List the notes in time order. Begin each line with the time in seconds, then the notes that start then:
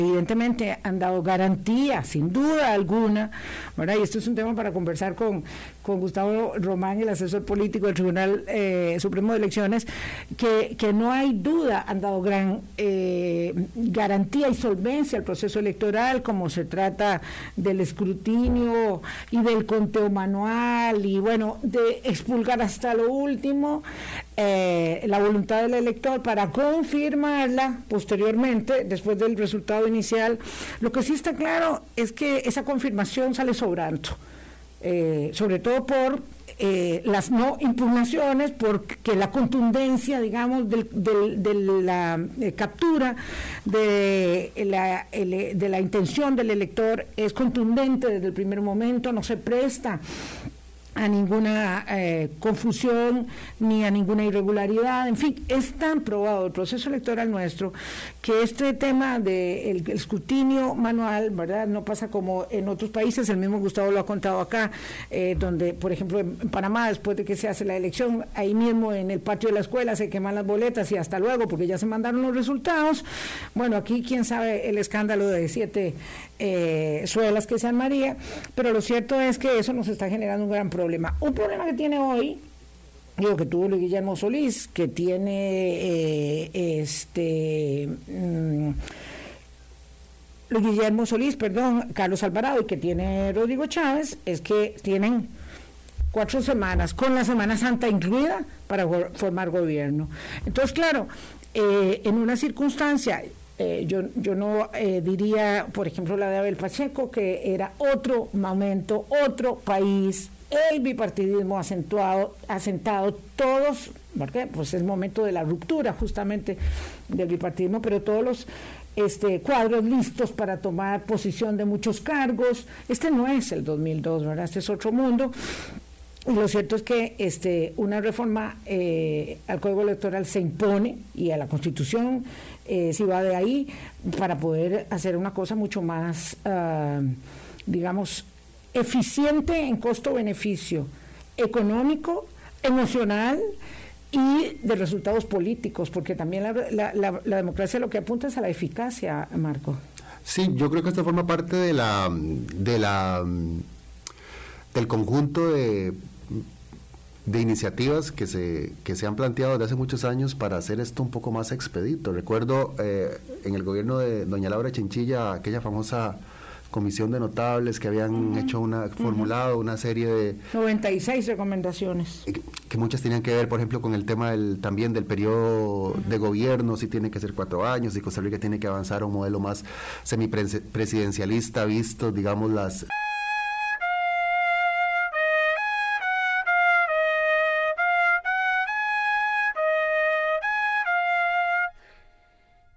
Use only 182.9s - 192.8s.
182.90 G#5
183.80 F5
185.12 D#5
185.56 G#5
186.00 F#5
186.45 F5
186.87 D#5
187.76 F5
188.24 F#5
188.66 G#5
189.55 D#5
190.41 G#5
190.84 F5